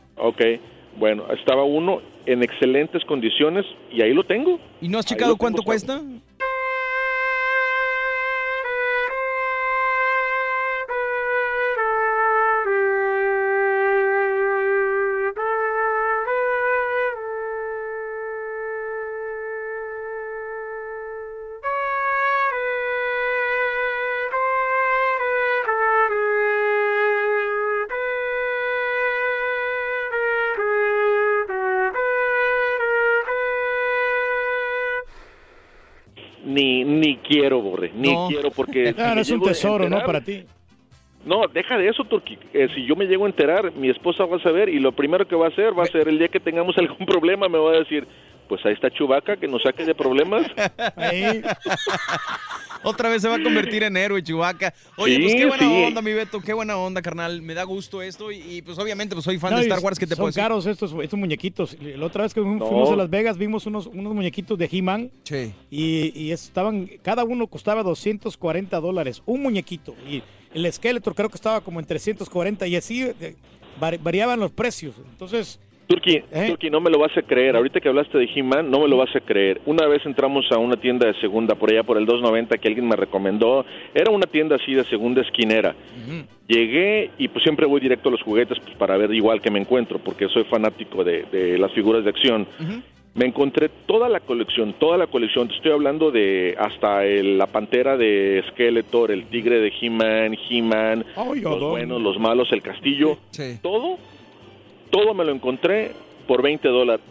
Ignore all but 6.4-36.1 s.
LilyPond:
\new Staff \with { instrumentName = "trumpet" } { \time 4/4 \tempo 4 = 67 c''2~ c''8 b'8 c''4~ | c''4 b'4 a'4 g'4~ | g'2 a'4 b'4 | a'1~ |
a'4 cis''4 b'2 | c''4 b'8 a'8 gis'2 | b'2~ b'8 ais'8 gis'4 | fis'8 b'4 ais'8 b'2 | }